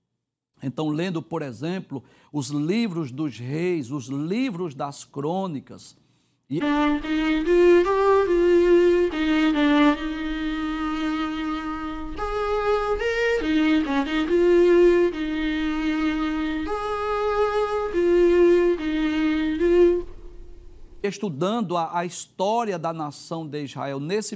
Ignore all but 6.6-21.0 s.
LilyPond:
\new Staff \with { instrumentName = "viola" } { \time 4/4 \tempo 4 = 143 d'4 dis'4 f'4 g'4 | f'2 dis'4 d'4 | dis'1~ | dis'4~ dis'16 gis'2 ais'8.~ |
ais'16 dis'4 cis'8 dis'8 f'4.~ f'16~ | f'16 dis'2.~ dis'8. | gis'2. f'4~ | f'4 dis'2 f'4 | }